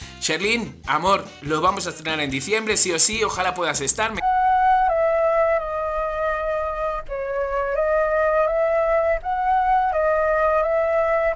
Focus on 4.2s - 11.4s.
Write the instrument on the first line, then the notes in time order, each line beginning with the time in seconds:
flute
4.20 F#5
4.89 E5
5.59 D#5
7.08 C#5
7.75 D#5
8.47 E5
9.22 F#5
9.92 D#5
10.62 E5